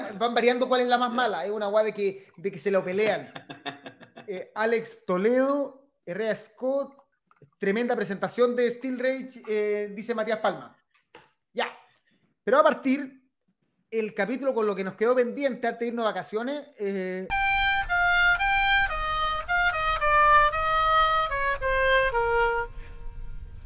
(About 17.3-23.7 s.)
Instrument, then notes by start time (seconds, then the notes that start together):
oboe
17.30 G5
17.88 F5
18.38 G5
18.89 D#5
19.47 F5
19.72 D#5
20.00 D5
20.51 D#5
21.29 C#5
21.61 C5
22.12 A#4